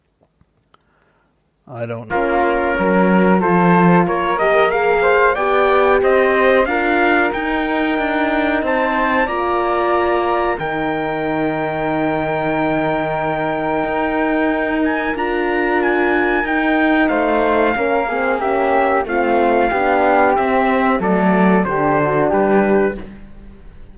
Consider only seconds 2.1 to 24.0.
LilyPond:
<<
  \new Staff \with { instrumentName = "trumpet" } { \time 4/4 \tempo 4 = 92 ais'2 c''4 cis''8 dis''8 | f''4 g''4 dis''4 f''4 | g''2 a''4 ais''4~ | ais''4 g''2.~ |
g''2.~ g''8 gis''8 | ais''4 gis''4 g''4 f''4~ | f''4 e''4 f''2 | e''4 d''4 c''4 b'4 | }
  \new Staff \with { instrumentName = "flute" } { \time 4/4 f'4 ais'4 a'4 ais'4~ | ais'8 c''8 d''4 c''4 ais'4~ | ais'2 c''4 d''4~ | d''4 ais'2.~ |
ais'1~ | ais'2. c''4 | ais'8 gis'8 g'4 f'4 g'4~ | g'4 a'4 g'8 fis'8 g'4 | }
  \new Staff \with { instrumentName = "horn" } { \time 4/4 cis'2 f'4. g'8 | gis'4 g'2 f'4 | dis'2. f'4~ | f'4 dis'2.~ |
dis'1 | f'2 dis'2 | cis'8 c'8 cis'4 c'4 d'4 | c'4 a4 d'2 | }
  \new Staff \with { instrumentName = "cello" } { \time 4/4 ais4 fis4 f4 ais4~ | ais4 b4 c'4 d'4 | dis'4 d'4 c'4 ais4~ | ais4 dis2.~ |
dis2 dis'2 | d'2 dis'4 a4 | ais2 a4 b4 | c'4 fis4 d4 g4 | }
>>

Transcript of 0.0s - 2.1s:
I don't